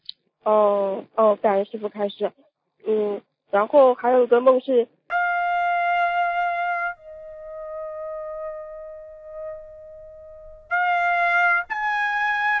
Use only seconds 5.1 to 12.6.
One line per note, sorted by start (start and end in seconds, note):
5.10 6.96 F5
6.96 10.70 D#5
10.70 11.63 F5
11.69 12.60 G#5